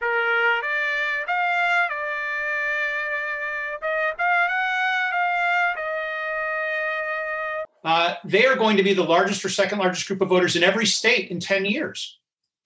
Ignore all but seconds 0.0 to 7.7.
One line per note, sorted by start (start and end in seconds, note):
0.01 0.62 A#4
0.62 1.25 D5
1.27 1.89 F5
1.89 3.80 D5
3.81 4.13 D#5
4.18 4.48 F5
4.48 5.12 F#5
5.12 5.75 F5
5.76 7.65 D#5